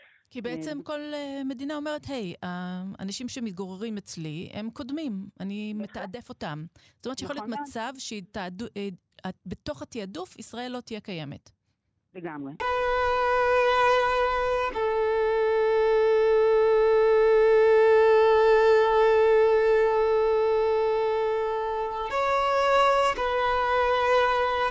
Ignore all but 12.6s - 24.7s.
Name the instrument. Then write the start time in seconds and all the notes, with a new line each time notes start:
violin
12.60 B4
14.73 A4
22.10 C#5
23.16 B4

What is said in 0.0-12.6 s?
כי בעצם אה, כל מדינה אומרת, היי, האנשים שמתגוררים אצלי, הם קודמים, אני מתעדף אותם. זאת אומרת שיכול להיות נכון מצב שבתוך התעדוף ישראל לא תהיה קיימת. לגמרי.